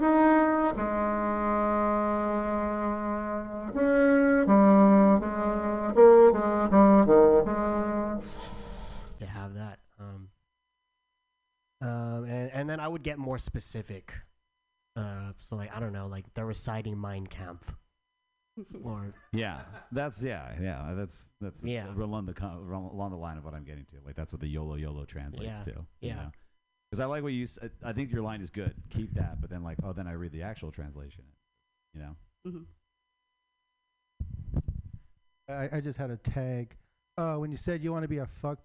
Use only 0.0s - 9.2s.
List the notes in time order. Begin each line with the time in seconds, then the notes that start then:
0.00 D#4
0.76 G#3
3.73 C#4
4.46 G3
5.19 G#3
5.95 A#3
6.32 G#3
6.70 G3
7.05 D#3
7.44 G#3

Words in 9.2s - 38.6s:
to have that. Um, um, and and then I would get more specific. Uh, so like I don't know, like they're reciting Mein Kampf, or Yeah, that's yeah, yeah. That's that's Yeah. along the along the line of what I'm getting to. Like that's what the YOLO YOLO translates Yeah, to. yeah. Because I like what you. I think your line is good. Keep that, but then like, oh, then I read the actual translation. You know. Mm-hmm. I, I just had a tag. Uh, when you said you want to be a fuck